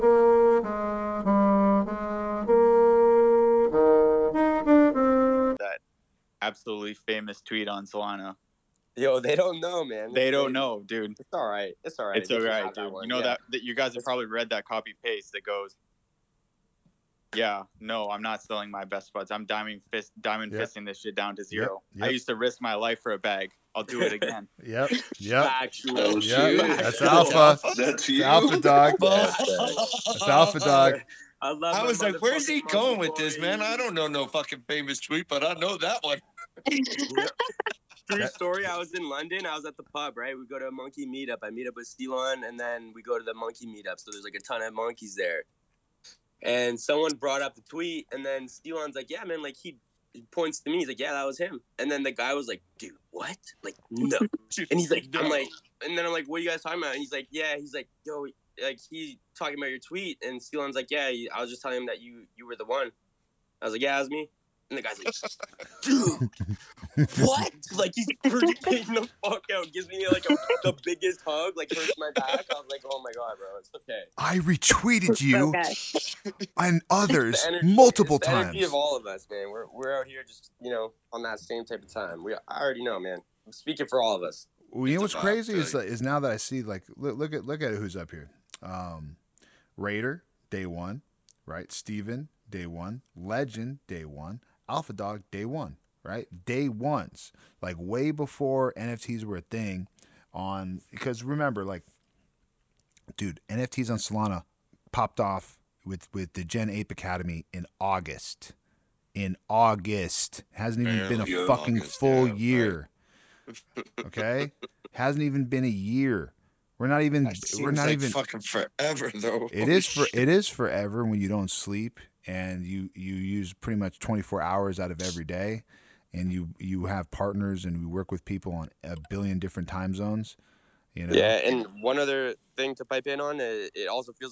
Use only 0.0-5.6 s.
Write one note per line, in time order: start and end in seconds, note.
0.00 0.62 A#3
0.62 1.24 G#3
1.24 1.85 G3
1.85 2.46 G#3
2.46 3.69 A#3
3.71 4.32 D#3
4.32 4.63 D#4
4.65 4.93 D4
4.93 5.55 C4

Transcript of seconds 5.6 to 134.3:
that absolutely famous tweet on Solana. Yo, they don't know, man. They don't know, dude. It's all right. It's all right. It's They all right, that dude. You know yeah. that, that you guys have probably read that copy paste that goes, "Yeah, no, I'm not selling my best buds. I'm diamond fist diamond Yep. fisting this shit down to zero. I yep. used to risk my life for a bag. I'll do it again." Yep. Yep. Factual. Oh, Yeah, shit. that's That's alpha. That's It's you. alpha dog. That's alpha dog. I love. I was like, "Where's he going monkey with this, man? I don't know no fucking famous tweet, but I know that one." True story. I was in London. I was at the pub, right? We go to a monkey meetup. I meet up with Stelon, and then we go to the monkey meetup. So there's like a ton of monkeys there. And someone brought up the tweet, and then Stelon's like, "Yeah, man." Like he, he points to me. He's like, "Yeah, that was him." And then the guy was like, "Dude, what? Like, no." And he's like, "I'm like," and then I'm like, "What are you guys talking about?" And he's like, "Yeah." He's like, "Yo, like he talking about your tweet." And Stelon's like, "Yeah, I was just telling him that you you were the one." I was like, "Yeah, it was me." And the guy's like, "Dude, what? Like he's freaking the fuck out. Gives me like a, the biggest hug, like hurts my back. I was like, oh my god, bro, it's okay. I retweeted you and others The energy- multiple it's the energy times. of all of us, man. We're we're out here just you know on that same type of time. We I already know, man. I'm speaking for all of us. Well, you know what's crazy is Philly. is now that I see like look, look at look at who's up here. Um, Raider day one, right? Steven day one, Legend day one, Alpha Dog day one, right? Day ones, like way before NFTs were a thing. On because remember, like, dude, NFTs on Solana popped off with with the Gen Ape Academy in August. In August, hasn't even been a fucking August, full yeah, right. year. Okay, hasn't even been a year. We're not even. That We're not like even. fucking forever though. It is for it is forever when you don't sleep and you you use pretty much 24 hours out of every day and you you have partners and we work with people on a billion different time zones you know Yeah, and one other thing to pipe in on, it, it also feels